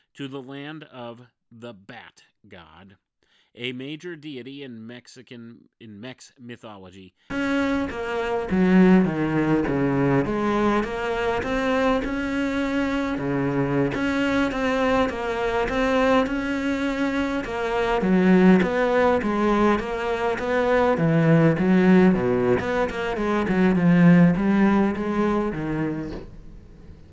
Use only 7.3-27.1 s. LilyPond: \new Staff \with { instrumentName = "cello" } { \time 4/4 \tempo 4 = 102 cis'4 ais4 fis4 dis4 | cis4 gis4 ais4 c'4 | cis'2 cis4~ cis16 cis'8.~ | cis'16 c'4 ais4 c'4 cis'8.~ |
cis'4~ cis'16 ais4 fis4 b8.~ | b16 gis4 ais4 b4 e8.~ | e16 fis4 b,8. b8 ais8 gis8 fis8 | f4 g4 gis4 dis4 | }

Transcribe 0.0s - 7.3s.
to the land of the Bat God, a major deity in Mexican in Mex mythology